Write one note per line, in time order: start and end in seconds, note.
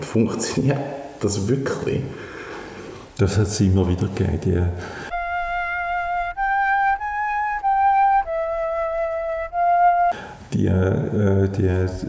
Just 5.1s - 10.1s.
5.10 6.35 F5
6.35 6.98 G5
6.98 7.61 G#5
7.62 8.24 G5
8.24 9.49 E5
9.50 10.12 F5